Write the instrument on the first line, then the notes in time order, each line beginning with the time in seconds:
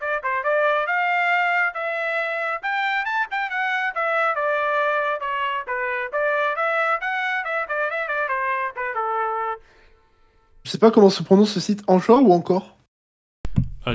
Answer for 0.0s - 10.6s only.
trumpet
0.00 D5
0.23 C5
0.43 D5
0.86 F5
1.74 E5
2.62 G5
3.05 A5
3.31 G5
3.50 F#5
3.95 E5
4.35 D5
5.20 C#5
5.67 B4
6.12 D5
6.56 E5
7.01 F#5
7.44 E5
7.68 D5
7.90 E5
8.08 D5
8.28 C5
8.76 B4
8.94 A4